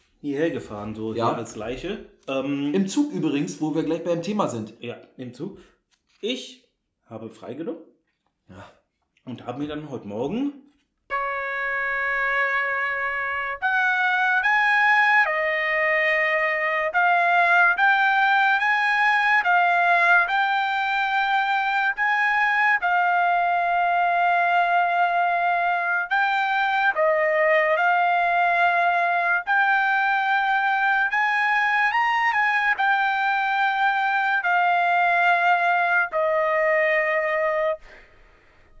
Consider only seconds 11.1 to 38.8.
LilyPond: \new Staff \with { instrumentName = "trumpet" } { \time 4/4 \tempo 4 = 72 cis''2. fis''4 | gis''4 dis''2 f''4 | g''4 gis''4 f''4 g''4~ | g''4 gis''4 f''2~ |
f''2 g''4 dis''4 | f''2 g''2 | gis''4 ais''8 gis''8 g''2 | f''2 dis''2 | }